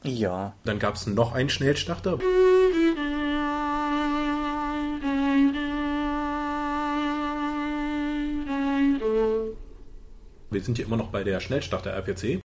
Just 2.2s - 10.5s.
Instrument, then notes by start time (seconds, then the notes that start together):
viola
2.20 F#4
2.72 E4
2.95 D4
5.01 C#4
5.53 D4
8.46 C#4
9.00 A3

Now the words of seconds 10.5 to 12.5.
Wir sind hier immer noch bei der Schnellstarter RPC.